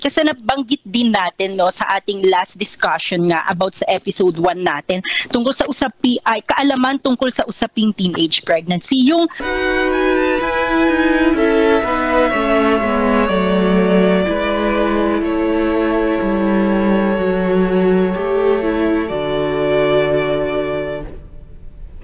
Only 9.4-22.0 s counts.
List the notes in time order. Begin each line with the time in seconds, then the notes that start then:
9.40 D#4 F#4 B4 F#5
9.92 G#5
10.16 A5
10.40 E4 G#5
10.88 D#4
11.33 C#4 A4 E5
11.83 B3 D#4 B4
12.29 A3 C#4 C#5
12.81 G#3 B3
13.28 F#3 A3 D5
14.25 G#3 E4 B4
15.21 A3 A4 C#5
16.21 G3
17.16 F#3 F#4
18.14 A3 G4
18.62 E4
19.08 D3 F#4 D5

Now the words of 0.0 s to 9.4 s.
Kasi na nabanggit din natin no sa ating last discussion nga about sa episode 1 natin tungkol sa usapi ay kaalaman tungkol sa usaping teenage pregnancy yung